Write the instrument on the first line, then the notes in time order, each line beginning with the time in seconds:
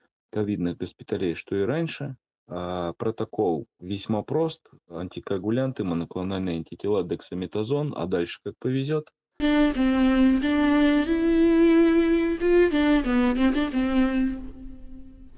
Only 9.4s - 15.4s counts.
viola
9.40 D4
9.75 C4
10.42 D4
11.06 E4
12.40 F4
12.71 D4
13.04 B3
13.36 C4
13.54 D4
13.72 C4